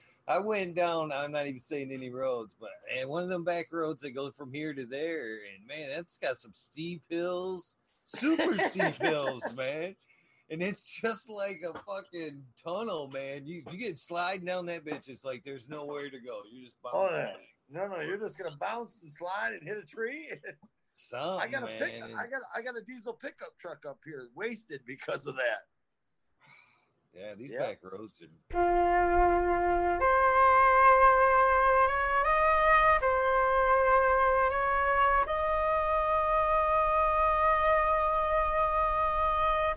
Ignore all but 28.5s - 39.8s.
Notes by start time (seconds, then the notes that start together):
28.53 F4
30.00 C5
31.88 C#5
32.24 D#5
33.01 C5
34.50 C#5
35.26 D#5